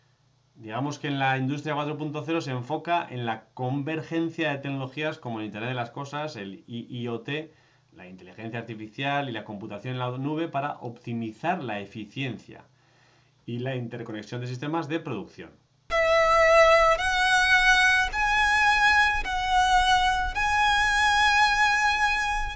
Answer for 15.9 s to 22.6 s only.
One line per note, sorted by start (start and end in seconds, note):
15.90 16.98 E5
16.98 18.09 F#5
18.12 19.23 G#5
19.24 20.34 F#5
20.34 22.56 G#5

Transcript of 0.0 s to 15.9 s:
Digamos que en la industria 4.0 se enfoca en la convergencia de tecnologías como el Internet de las Cosas, el IoT, la inteligencia artificial y la computación en la nube para optimizar la eficiencia y la interconexión de sistemas de producción.